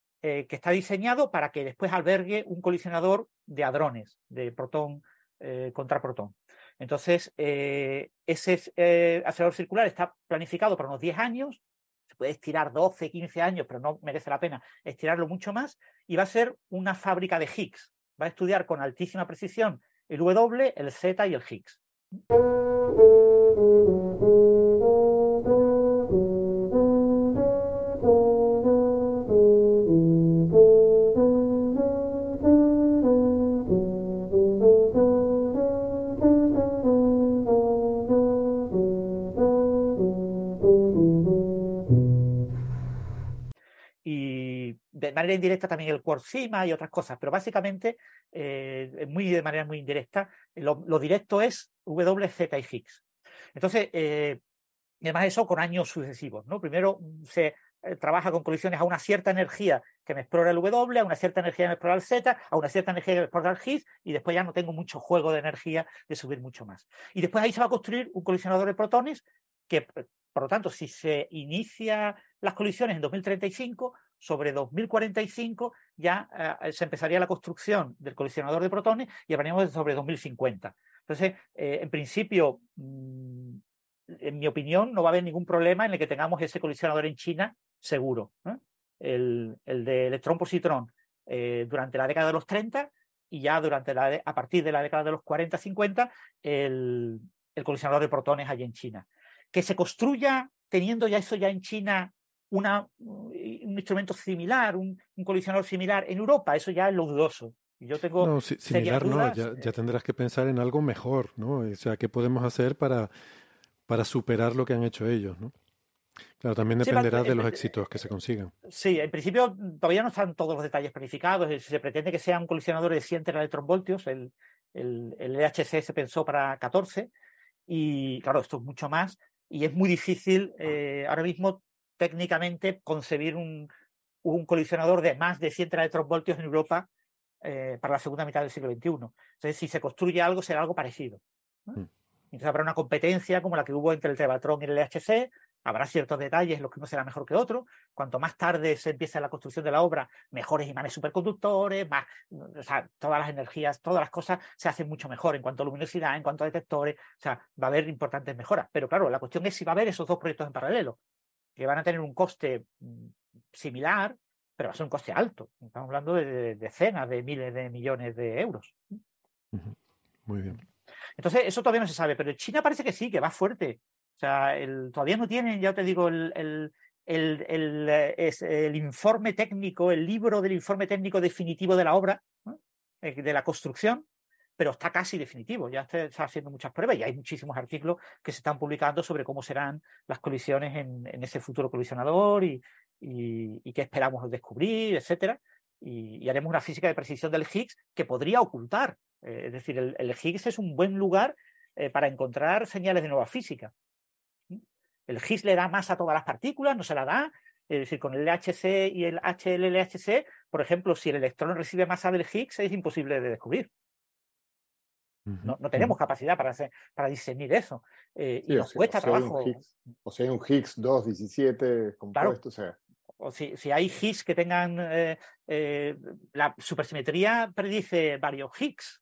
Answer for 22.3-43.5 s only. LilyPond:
\new Staff \with { instrumentName = "tuba" } { \time 4/4 \tempo 4 = 95 b4 a4 gis8 fis8 gis4 | ais4 b4 fis4 b4 | cis'4 ais4 b4 gis4 | e4 a4 b4 cis'4 |
d'4 b4 fis4 g8 a8 | b4 cis'4 d'8 cis'8 b4 | ais4 b4 fis4 b4 | fis4 g8 e8 fis4 b,4 | }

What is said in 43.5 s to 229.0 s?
Y de manera indirecta también el Quartzima y otras cosas, pero básicamente, eh, muy de manera muy indirecta, lo, directo es W, Z y Higgs. Entonces, eh, además eso con años sucesivos, ¿no? Primero se trabaja con colisiones a una cierta energía que me explora el W, a una cierta energía que me explora el Z, a una cierta energía que me explora el Higgs, y después ya no tengo mucho juego de energía de subir mucho más. Y después ahí se va a construir un colisionador de protones que, por lo tanto, si se inicia las colisiones en 2035, sobre 2045 ya eh, se empezaría la construcción del colisionador de protones y hablaríamos sobre 2050. Entonces, eh, en principio, mm, en mi opinión, no va a haber ningún problema en el que tengamos ese colisionador en China seguro. El, el, de electrón-positrón eh, durante la década de los 30 y ya durante la, a partir de la década de los 40-50 el, el colisionador de protones allí en China. Que se construya teniendo ya eso ya en China una, un instrumento similar, un, un, colisionador similar en Europa, eso ya es lo dudoso. Yo tengo no, similar no, ya, ya, tendrás que pensar en algo mejor, ¿no? O sea, ¿qué podemos hacer para, para superar lo que han hecho ellos, ¿no? Claro, también dependerá de los éxitos que se consigan. Sí, en principio todavía no están todos los detalles planificados. Se pretende que sea un colisionador de 100 electronvoltios. El, el, el EHC se pensó para 14. Y claro, esto es mucho más. Y es muy difícil eh, ahora mismo técnicamente concebir un, un colisionador de más de 100 electronvoltios en Europa eh, para la segunda mitad del siglo XXI. Entonces, si se construye algo, será algo parecido. Mm. Entonces habrá una competencia como la que hubo entre el Tevatron y el LHC, Habrá ciertos detalles en los que uno será mejor que otro. Cuanto más tarde se empieza la construcción de la obra, mejores imanes superconductores, más, o sea, todas las energías, todas las cosas se hacen mucho mejor en cuanto a luminosidad, en cuanto a detectores. O sea, va a haber importantes mejoras. Pero claro, la cuestión es si va a haber esos dos proyectos en paralelo, que van a tener un coste mm, similar, pero va a ser un coste alto. Estamos hablando de decenas de miles de millones de euros. Muy bien. Entonces, eso todavía no se sabe, pero China parece que sí, que va fuerte. Sea, el, todavía no tienen, ya te digo, el, el, el, es el, informe técnico, el libro del informe técnico definitivo de la obra, eh, de la construcción, pero está casi definitivo. Ya está, haciendo muchas pruebas y hay muchísimos artículos que se están publicando sobre cómo serán las colisiones en, ese futuro colisionador y, qué esperamos descubrir, etcétera. Y, haremos una física de precisión del Higgs que podría ocultar. Eh, es decir, el, el, Higgs es un buen lugar eh, para encontrar señales de nueva física. El Higgs le da masa a todas las partículas, no se la da. Es decir, con el LHC y el HLLHC, por ejemplo, si el electrón recibe masa del Higgs, es imposible de descubrir. No, tenemos capacidad para, hacer, para discernir eso. Eh, y nos cuesta trabajo. o si hay un Higgs 217 compuesto, o sea. O si, si hay Higgs que tengan. Eh, eh, la supersimetría predice varios Higgs.